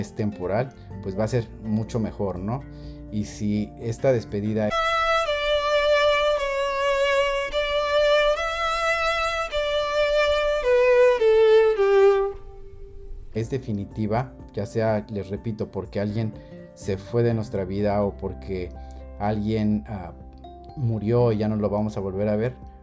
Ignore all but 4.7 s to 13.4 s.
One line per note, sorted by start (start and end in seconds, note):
4.70 5.25 E5
5.25 6.37 D5
6.37 7.50 C#5
7.52 8.36 D5
8.36 9.49 E5
9.51 10.63 D5
10.63 11.19 B4
11.19 11.75 A4
11.75 12.32 G4